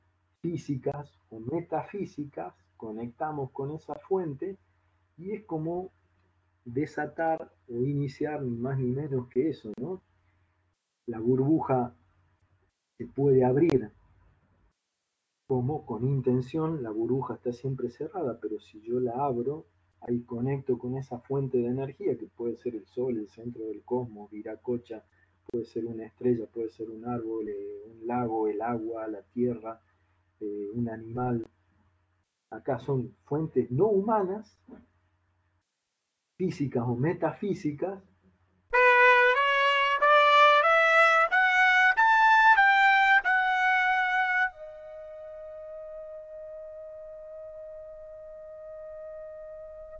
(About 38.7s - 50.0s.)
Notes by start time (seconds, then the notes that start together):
38.73 B4
39.34 C#5
40.00 D5
40.62 E5
41.30 F#5
41.96 A5
42.56 G5
43.23 F#5
44.51 D#5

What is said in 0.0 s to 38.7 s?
físicas o metafísicas, conectamos con esa fuente y es como desatar o iniciar ni más ni menos que eso, ¿no? La burbuja se puede abrir como con intención, la burbuja está siempre cerrada, pero si yo la abro, ahí conecto con esa fuente de energía que puede ser el sol, el centro del cosmos, Viracocha, puede ser una estrella, puede ser un árbol, eh, un lago, el agua, la tierra, eh, un animal. Acá son fuentes no humanas, físicas o metafísicas,